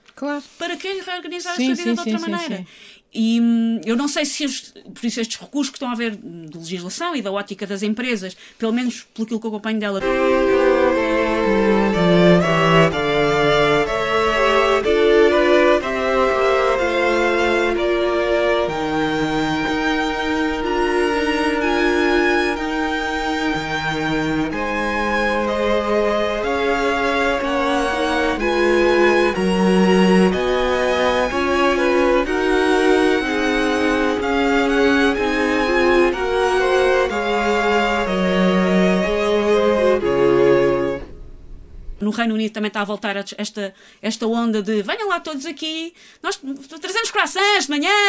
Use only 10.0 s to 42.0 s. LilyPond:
<<
  \new Staff \with { instrumentName = "violin" } { \time 4/4 \tempo 4 = 62 c''2 d''8 e''8 f''4 | e''4 d''4 e''4 f''4 | d''4 g''2 ais''4 | gis''4 g''2 gis''4 |
dis''4 f''4 fis''4 gis''4 | ais''4 gis''2 fis''4~ | fis''4 f''8 fis''8 gis''4 fis''4 | f''4 dis''2 cis''4 | }
  \new Staff \with { instrumentName = "violin" } { \time 4/4 g'4 a'4. cis''8 d''4 | cis''4 a'8 b'8 c''2 | ais'1~ | ais'2. c''4~ |
c''4 cis''2 b'4 | ais'4 dis''4 cis''8 b'8 ais'4 | gis'2. ais'8 c''8 | cis''2~ cis''8 c''8 gis'4 | }
  \new Staff \with { instrumentName = "viola" } { \time 4/4 e'2 f'8 g'8 a'4~ | a'8 g'8 f'4 g'4 f'4~ | f'4 dis'2 f'8 dis'8 | f'4 dis'2. |
gis'2 cis'8 dis'8 f'4 | fis'2 f'4 fis'4 | dis'4 cis'4 dis'8 f'8 fis'4 | gis'4 ais'4 gis'8. fis'16 f'4 | }
  \new Staff \with { instrumentName = "cello" } { \time 4/4 c'8 b8 a8 g8 f8 e8 d4 | a4 d'4 c'8 ais8 a4 | ais4 dis4 dis'4 d'4~ | d'4 dis'4 dis4 gis4~ |
gis4 cis'4 ais4 gis4 | fis4 b4 cis'4 dis'4 | c'4 cis'4 c'4 ais4 | gis4 fis4 gis4 cis4 | }
>>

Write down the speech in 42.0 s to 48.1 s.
no Reino Unido também está a voltar a esta, esta onda de venham lá todos aqui, nós trazemos croissants de manhã,